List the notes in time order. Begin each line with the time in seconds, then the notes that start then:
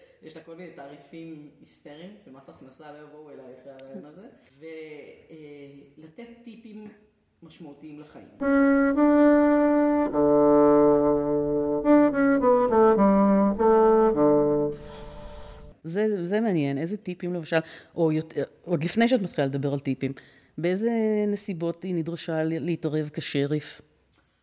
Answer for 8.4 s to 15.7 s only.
8.40 C#4
8.94 D4
10.12 D3
11.82 D4
12.11 C#4
12.39 B3
12.69 A3
12.96 G3
13.57 A3
14.13 D3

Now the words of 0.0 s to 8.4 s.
יש לה כל מיני תעריפים היסטריים, שמס הכנסה לא יבואו אליי אחרי הרעיון הזה. ולתת טיפים משמעותיים לחיים.